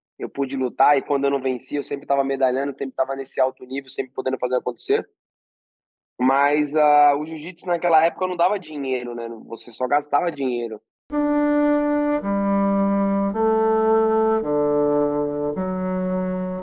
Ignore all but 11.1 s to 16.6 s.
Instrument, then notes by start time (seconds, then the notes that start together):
bassoon
11.10 D4
12.22 G3
13.33 A3
14.41 D3
15.55 F#3